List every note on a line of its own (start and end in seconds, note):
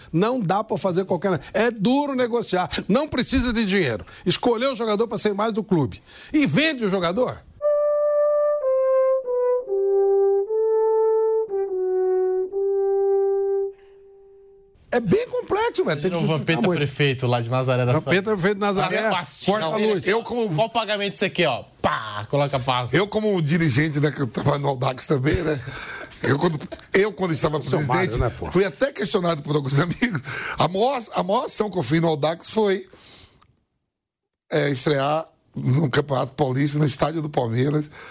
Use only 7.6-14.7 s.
7.60 8.61 D5
8.61 9.22 C5
9.24 9.65 B4
9.67 10.46 G4
10.46 11.48 A4
11.48 11.67 G4
11.67 12.49 F#4
12.51 13.73 G4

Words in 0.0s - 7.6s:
Não dá pra fazer qualquer. É duro negociar. Não precisa de dinheiro. Escolher o jogador pra ser mais do clube. E vende o jogador.